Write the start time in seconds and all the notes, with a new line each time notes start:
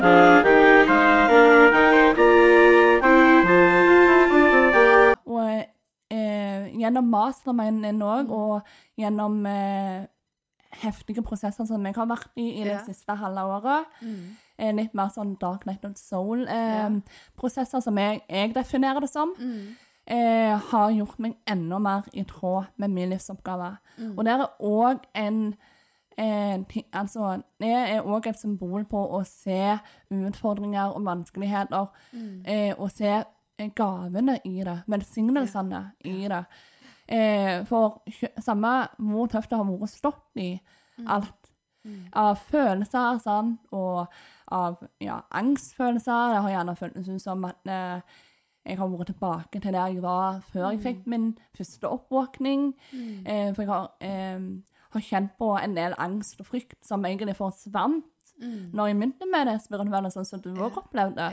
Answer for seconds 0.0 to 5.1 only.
0.00 F3 D4 G#4 F5
0.42 D#3 D#4 G4 G5
0.86 G#3 C5 F5
1.28 A#3 D4 A#4
1.71 D#3 D#4 G5
1.92 C5
2.15 A#3 F4 D5 A#5
3.00 C4 E4 C5 G5
3.42 F3 F4 A5
3.85 F4
4.06 E4
4.29 D4 D5
4.51 C4
4.72 A#3 G4 G5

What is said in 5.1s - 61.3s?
og eh, gjennom masterminden òg, og gjennom eh, heftige prosesser som jeg har vært i i det Ja. siste halve året, eh, litt mer sånn Dark Night of Soul-prosesser som jeg, jeg definerer det som, eh, har gjort meg enda mer i tråd med min livsoppgave. Og det er òg en eh, altså, det er òg et symbol på å se utfordringer og vanskeligheter, eh, og se eh, gavene i det, velsignelsene i det. Eh, for samme hvor tøft det har vært stått i alt, av følelser sånn, og av ja, angstfølelser, det har gjerne føltes ut som at eh, jeg har vært tilbake til der jeg var før jeg fikk min første oppvåkning. Eh, for jeg har, eh, har kjent på en del angst og frykt som egentlig forsvant når jeg begynte med det spirituelle, sånn som du òg opplevde.